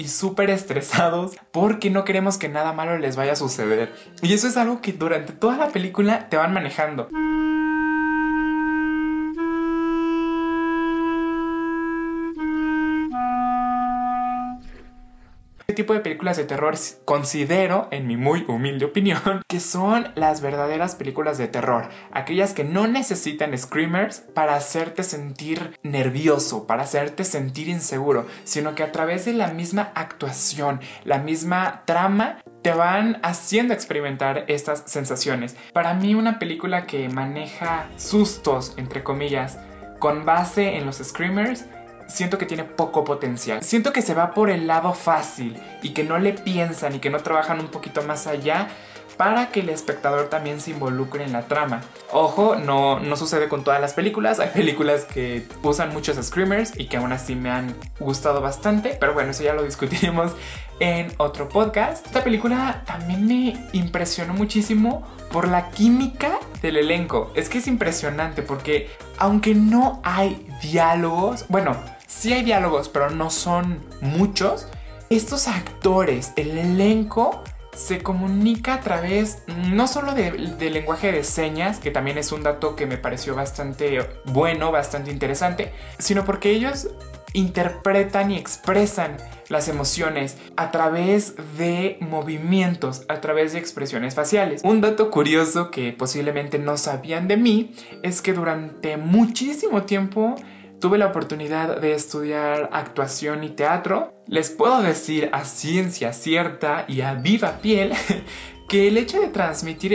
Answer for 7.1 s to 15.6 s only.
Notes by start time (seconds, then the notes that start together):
7.10 D#4
9.34 E4
12.35 D#4
13.09 B3